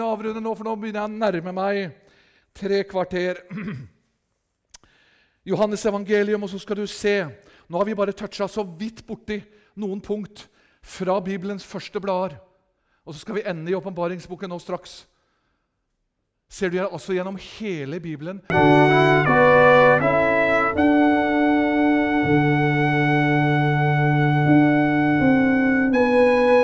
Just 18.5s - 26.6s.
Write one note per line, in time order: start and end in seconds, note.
18.50 19.26 D3
18.50 18.89 D4
18.50 19.24 F#4
18.50 19.25 F#5
18.89 19.26 E4
19.25 20.00 B3
19.25 20.01 F#4
19.25 20.01 B4
19.25 19.99 D5
20.00 20.74 C#4
20.00 20.73 E4
20.00 25.93 A4
20.00 20.74 E5
20.73 26.64 D4
20.73 22.23 D4
20.73 25.93 F#5
22.24 24.45 D3
24.45 25.19 D4
25.20 25.91 C4
25.91 26.64 B3
25.91 26.64 B4
25.91 26.64 G#5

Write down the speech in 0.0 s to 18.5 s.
å avrunde nå, for nå begynner jeg å nærme meg tre kvarter. Johannes evangelium, og så skal du se Nå har vi bare toucha så vidt borti noen punkt fra Bibelens første blader. Og så skal vi ende i åpenbaringsboken nå straks. Ser du altså Gjennom hele Bibelen